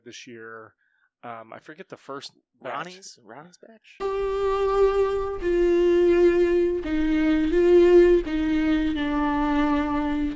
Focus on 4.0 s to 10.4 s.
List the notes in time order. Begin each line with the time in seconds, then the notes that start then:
4.00 G4
5.41 F4
6.84 D#4
7.51 F4
8.25 D#4
8.95 D4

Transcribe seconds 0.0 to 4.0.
this year um, i forget the first batch. Ronnie's Ronnie's batch.